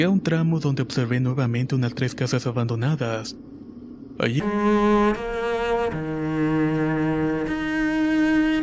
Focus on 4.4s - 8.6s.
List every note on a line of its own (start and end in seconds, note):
4.40 5.14 G#3
5.14 5.91 A#3
5.92 7.46 D#3
7.47 8.62 D#4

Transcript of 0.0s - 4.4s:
a un tramo donde observé nuevamente unas tres casas abandonadas, Allí